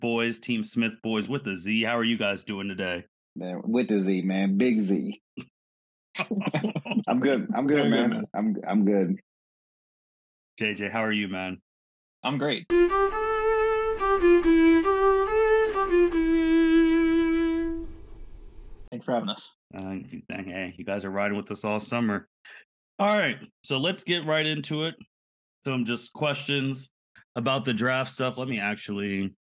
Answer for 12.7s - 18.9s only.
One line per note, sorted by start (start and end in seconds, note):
12.70 12.89 F4
12.89 13.11 G4
13.12 13.98 A4
13.99 14.21 G4
14.21 14.42 F4
14.43 14.83 E4
14.83 15.27 G4
15.27 15.70 A4
15.74 15.89 G4
15.89 16.11 F4
16.12 17.84 E4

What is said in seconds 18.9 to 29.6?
Thanks for having us. Uh, hey, you guys are riding with us all summer. All right, so let's get right into it. Some just questions about the draft stuff. Let me actually